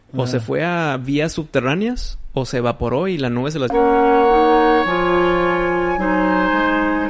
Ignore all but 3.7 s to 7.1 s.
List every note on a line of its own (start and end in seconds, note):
3.70 4.84 A#3
3.70 4.28 C#4
3.70 5.99 C#5
3.70 4.83 F#5
4.28 4.85 D#4
4.84 5.97 F3
4.84 5.97 F4
4.84 7.09 G#5
5.97 6.51 F#3
5.97 7.09 D#4
5.97 7.09 C5
6.51 7.08 G#3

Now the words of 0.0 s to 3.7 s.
O Ah, se fue a vías subterráneas, o se evaporó y la nube se las